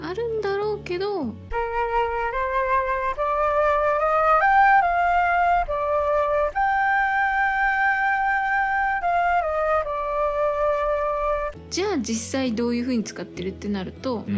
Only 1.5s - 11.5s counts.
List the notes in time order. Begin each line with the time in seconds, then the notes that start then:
1.51 A#4
2.31 C5
3.16 D5
3.98 D#5
4.40 G5
4.81 F5
5.67 D5
6.53 G5
9.01 F5
9.41 D#5
9.84 D5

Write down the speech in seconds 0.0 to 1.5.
あるんだろうけど